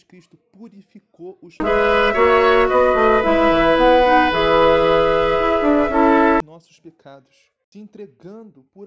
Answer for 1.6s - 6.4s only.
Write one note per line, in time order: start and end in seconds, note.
1.60 2.14 G#3
1.60 2.13 G#4
1.60 2.13 B4
1.60 2.68 E5
2.13 2.68 A#3
2.13 3.20 F#4
2.13 2.67 C#5
2.68 2.94 B3
2.68 5.90 B4
2.68 3.21 D#5
2.94 3.21 A3
3.22 3.50 G#3
3.22 4.03 E4
3.22 3.76 E5
3.50 3.76 E3
3.76 4.29 B3
3.76 4.31 F#5
4.04 4.31 D#4
4.31 5.39 E3
4.31 5.91 G#4
4.31 6.40 E5
5.39 5.61 E4
5.61 5.88 D4
5.89 6.40 C#4
5.89 6.40 E4
5.89 6.40 A4